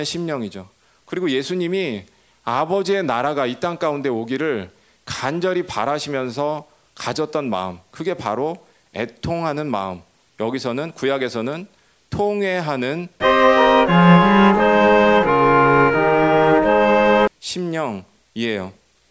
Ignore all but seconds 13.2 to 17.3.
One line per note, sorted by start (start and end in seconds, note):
13.20 13.88 C4
13.20 13.87 G4
13.20 13.55 C5
13.20 13.86 D#5
13.55 13.87 A#4
13.86 14.21 F3
13.86 14.55 F4
13.86 15.92 G#4
13.86 14.54 C#5
14.21 14.54 G3
14.54 15.22 G#3
14.54 15.25 D#4
14.54 15.25 C5
15.25 15.93 C#3
15.25 15.93 F4
15.25 16.61 A#4
15.93 16.62 D#3
15.93 17.28 D#4
15.93 16.61 G4
16.62 17.28 G#3
16.62 17.28 G#4
16.62 17.28 C5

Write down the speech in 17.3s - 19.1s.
심령이에요.